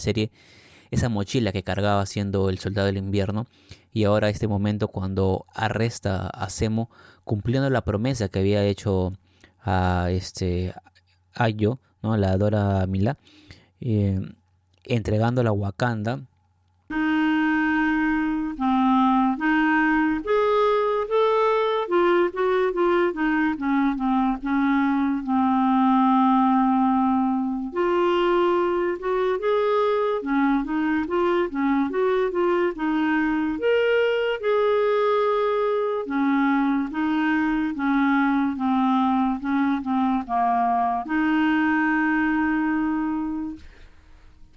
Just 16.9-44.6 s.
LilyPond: \new Staff \with { instrumentName = "clarinet" } { \time 4/4 \tempo 4 = 72 dis'2 c'4 dis'4 | gis'4 a'4 f'8 fis'8 f'8 dis'8 | cis'8 c'8 cis'4 c'2~ | c'4 f'4. fis'8 gis'4 |
cis'8 dis'8 f'8 cis'8 fis'8 f'8 dis'4 | ais'4 gis'2 cis'4 | dis'4 cis'4 c'4 cis'8 c'8 | ais4 dis'2. | }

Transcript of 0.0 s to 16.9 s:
serie, esa mochila que cargaba siendo el soldado del invierno, y ahora este momento cuando arresta a Semo cumpliendo la promesa que había hecho a este Ayo, ¿no? la Dora Mila, eh, entregando la Wakanda